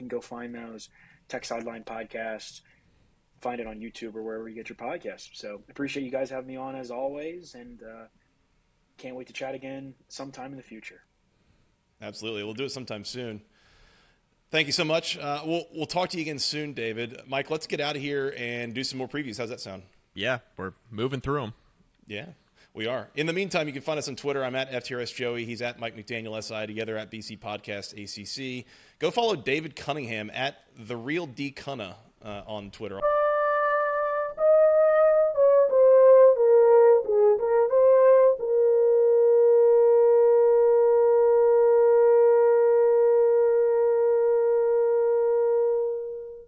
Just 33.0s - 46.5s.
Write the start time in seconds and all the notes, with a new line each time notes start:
33.01 D5
34.37 D#5
35.34 C#5
35.69 C5
36.36 A#4
37.04 G#4
37.39 A#4
37.69 C5
38.39 A#4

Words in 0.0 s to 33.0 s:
can go find those Tech Sideline podcasts, find it on YouTube or wherever you get your podcasts. So appreciate you guys having me on as always. And, uh, can't wait to chat again sometime in the future. Absolutely, we'll do it sometime soon. Thank you so much. Uh, we'll we'll talk to you again soon, David. Mike, let's get out of here and do some more previews. How's that sound? Yeah, we're moving through them. Yeah, we are. In the meantime, you can find us on Twitter. I'm at FTRS Joey. He's at Mike McDaniel SI, together at BC Podcast ACC. Go follow David Cunningham at The Real D Cunna uh, on Twitter.